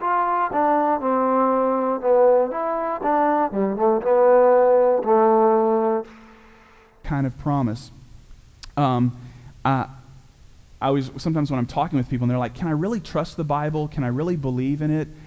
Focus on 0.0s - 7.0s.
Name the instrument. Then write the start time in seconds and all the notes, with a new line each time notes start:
trombone
0.00 F4
0.52 D4
0.99 C4
2.00 B3
2.50 E4
3.03 D4
3.51 G3
3.76 A3
4.01 B3
5.03 A3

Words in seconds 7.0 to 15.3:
kind of promise. Um, I, I always, sometimes when I'm talking with people and they're like, can I really trust the Bible? Can I really believe in it?